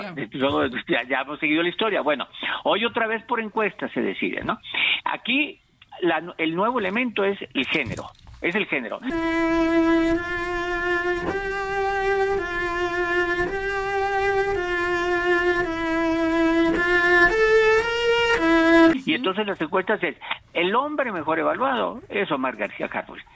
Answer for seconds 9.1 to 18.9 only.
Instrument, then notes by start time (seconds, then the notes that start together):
cello
9.10 E4
10.16 F4
11.29 G4
12.38 F4
13.47 G4
14.55 F4
15.64 E4
16.76 F4
17.29 A4
17.81 A#4
18.36 E4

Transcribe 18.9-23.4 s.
Y entonces las encuestas es, el hombre mejor evaluado es Omar García Carlos.